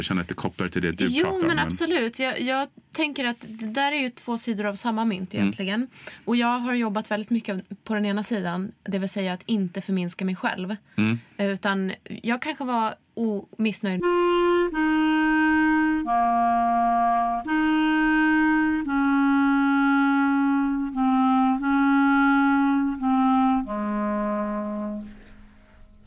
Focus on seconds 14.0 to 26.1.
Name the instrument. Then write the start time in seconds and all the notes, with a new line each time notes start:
clarinet
14.00 F4
14.71 D#4
16.04 A#3
17.45 D#4
18.85 C#4
20.92 C4
21.59 C#4
22.97 C4
23.63 G#3